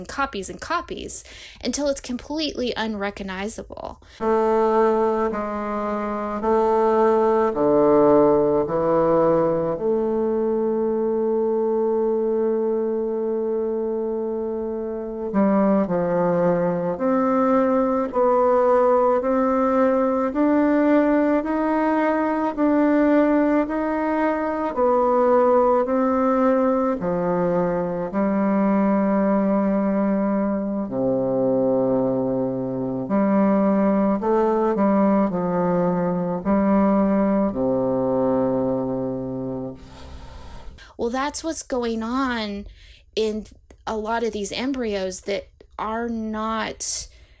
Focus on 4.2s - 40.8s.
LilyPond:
\new Staff \with { instrumentName = "bassoon" } { \time 4/4 \tempo 4 = 54 a4 gis4 a4 d4 | e4 a2.~ | a2 g8 f4 c'8~ | c'8 b4 c'4 d'4 dis'8~ |
dis'8 d'4 dis'4 b4 c'8~ | c'8 f4 g2~ g8 | c2 g4 a8 g8 | f4 g4 c2 | }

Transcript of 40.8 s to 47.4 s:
Well, that's what's going on in a lot of these embryos that are not